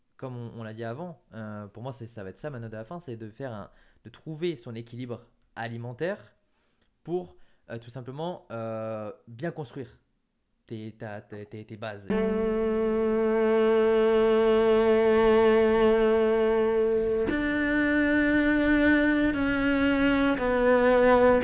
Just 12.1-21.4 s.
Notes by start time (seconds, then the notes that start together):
12.10 A3
17.29 D4
19.34 C#4
20.38 B3